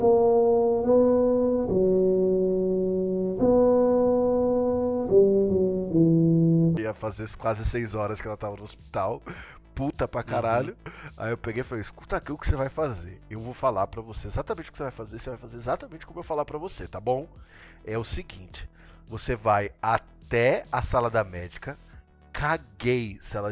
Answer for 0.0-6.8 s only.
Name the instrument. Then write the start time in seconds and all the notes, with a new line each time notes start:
tuba
0.00 A#3
0.83 B3
1.69 F#3
3.39 B3
5.09 G3
5.49 F#3
5.90 E3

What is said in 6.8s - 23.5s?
ia fazer quase seis horas que ela tava no hospital. Puta pra caralho. Uhum. Aí eu peguei e falei, escuta aqui o que você vai fazer. Eu vou falar pra você exatamente o que você vai fazer. Você vai fazer exatamente como eu falar pra você, tá bom? É o seguinte. Você vai até a sala da médica. Caguei se ela